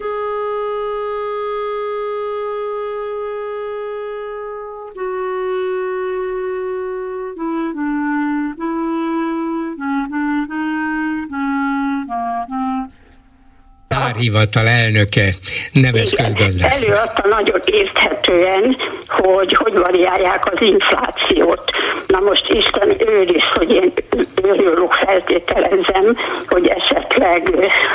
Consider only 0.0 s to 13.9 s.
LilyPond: \new Staff \with { instrumentName = "clarinet" } { \time 4/4 \tempo 4 = 149 gis'1~ | gis'1~ | gis'1~ | gis'16 fis'2.~ fis'8.~ |
fis'2~ fis'16 e'4 d'8.~ | d'4~ d'16 e'2~ e'8.~ | e'16 cis'8. d'4 dis'2 | cis'2 ais4 c'4 | }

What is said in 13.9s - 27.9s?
árhivatal elnöke, neves közgazdász. Előadta nagyon érthetően, hogy hogy variálják az inflációt. Na most Isten őriz, hogy én őrülök feltételezem, hogy esetleg